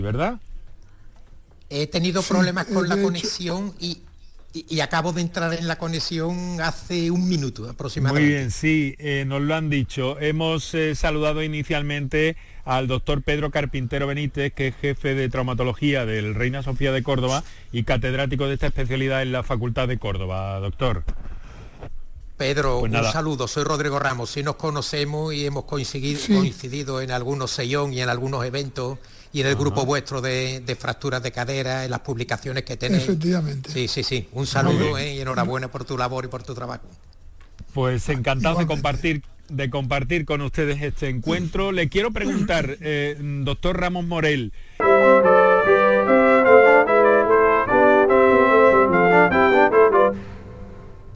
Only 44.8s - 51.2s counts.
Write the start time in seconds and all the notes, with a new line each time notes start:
44.80 G3 E4 C5 E5
45.02 C4
45.22 F#3 A4 D5
45.65 G3 G4 B4
46.06 C4 C5 E5
46.43 A3 C4 F5
46.65 D4
46.86 G#3 E4 B4 E5
47.03 D5
47.25 A3 A4 C5
47.66 B3 D4 G4 D5
48.07 C4 E5
48.30 B3
48.49 A3 C5
48.71 G3
48.88 F3 A4 F5
49.10 D4
49.29 C4 E4 G4 G5
49.49 B3 D4
49.70 A3 E4 A4 C5
49.89 G3 F4 B4 D5